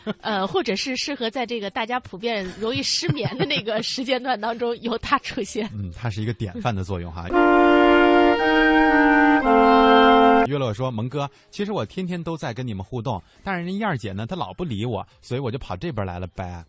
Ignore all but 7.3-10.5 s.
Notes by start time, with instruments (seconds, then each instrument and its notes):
7.30 bassoon D4, clarinet F4, oboe A#4, flute F5
8.37 clarinet D#4, bassoon D#4, flute G5
8.88 clarinet D4
9.40 bassoon A3, clarinet C4, oboe C5, flute F5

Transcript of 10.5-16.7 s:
月落说：“蒙哥，其实我天天都在跟你们互动，但是人燕儿姐呢，她老不理我，所以我就跑这边来了呗。